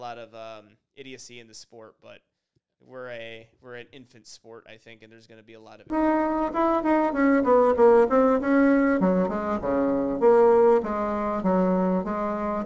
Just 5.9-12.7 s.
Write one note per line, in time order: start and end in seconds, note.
5.90 6.51 D#4
6.53 6.82 E4
6.82 7.12 D#4
7.12 7.43 C#4
7.43 7.74 B3
7.76 8.07 A#3
8.09 8.40 C4
8.40 9.00 C#4
9.00 9.28 F#3
9.28 9.59 G#3
9.61 10.19 C#3
10.19 10.81 A#3
10.83 11.43 G#3
11.43 12.04 F#3
12.04 12.65 G#3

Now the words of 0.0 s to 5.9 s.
lot of um, idiocy in the sport. But we're a we're an infant sport, I think, and there's going to be a lot of